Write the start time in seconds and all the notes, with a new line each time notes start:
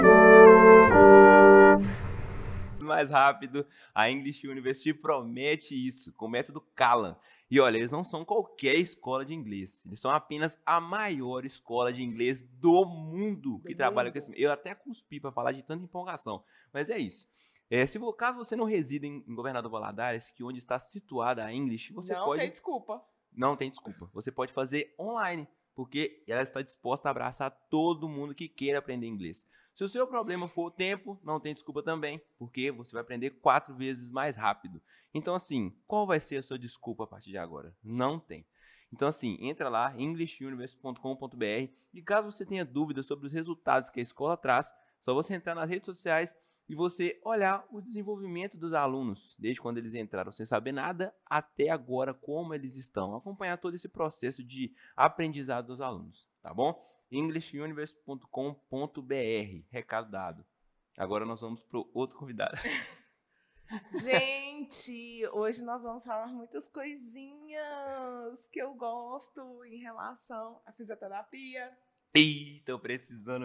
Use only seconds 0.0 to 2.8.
0.00 F#3 A3 A4 D5
0.46 C5
0.90 G3 D4 G4 A#4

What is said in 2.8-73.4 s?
mais rápido, a English Universe te promete isso, com o método Kalan. E olha, eles não são qualquer escola de inglês. Eles são apenas a maior escola de inglês do mundo que Do trabalha mundo. com esse. Eu até cuspi para falar de tanta empolgação. Mas é isso. É, se vo- caso você não resida em, em Governador Valadares, que onde está situada a English, você não pode tem desculpa. não tem desculpa. Você pode fazer online, porque ela está disposta a abraçar todo mundo que queira aprender inglês. Se o seu problema for o tempo, não tem desculpa também, porque você vai aprender quatro vezes mais rápido. Então, assim, qual vai ser a sua desculpa a partir de agora? Não tem. Então, assim, entra lá, englishuniverse.com.br e caso você tenha dúvidas sobre os resultados que a escola traz, só você entrar nas redes sociais e você olhar o desenvolvimento dos alunos, desde quando eles entraram sem saber nada até agora como eles estão, acompanhar todo esse processo de aprendizado dos alunos, tá bom? englishuniverse.com.br, recado dado. Agora nós vamos para outro convidado. Gente, hoje nós vamos falar muitas coisinhas que eu gosto em relação à fisioterapia. Ih, tô precisando